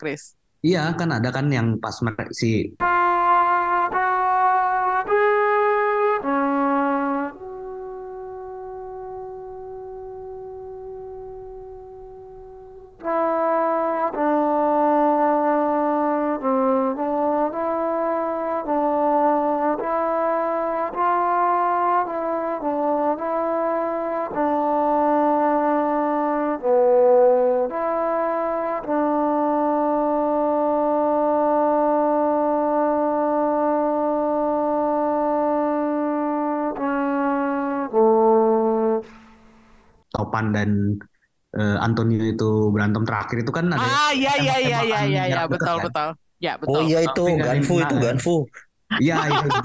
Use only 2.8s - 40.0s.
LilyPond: \new Staff \with { instrumentName = "trombone" } { \time 4/4 \tempo 4 = 53 f'4 fis'4 gis'4 cis'4 | fis'1~ | fis'4 e'4 d'2 | c'8 d'8 e'4 d'4 e'4 |
f'4 e'8 d'8 e'4 d'4~ | d'4 b4 e'4 d'4~ | d'1~ | d'2 cis'4 a4 | }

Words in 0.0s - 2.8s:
Chris? Iya kan ada kan yang pas si